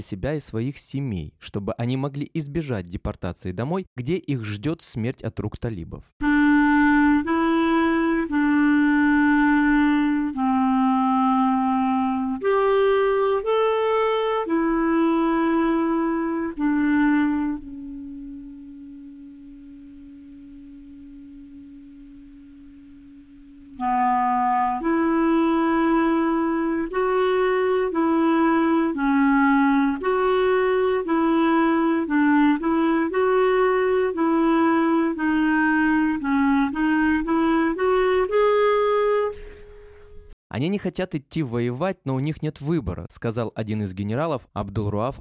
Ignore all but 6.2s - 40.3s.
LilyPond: \new Staff \with { instrumentName = "clarinet" } { \time 4/4 \tempo 4 = 58 d'4 e'4 d'2 | c'2 g'4 a'4 | e'2 d'4 cis'4~ | cis'1~ |
cis'4 b4 e'2 | fis'4 e'4 cis'4 fis'4 | e'4 d'8 e'8 fis'4 e'4 | dis'4 cis'8 dis'8 e'8 fis'8 gis'4 | }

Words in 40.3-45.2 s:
Они не хотят идти воевать, но у них нет выбора, сказал один из генералов Абдулруаф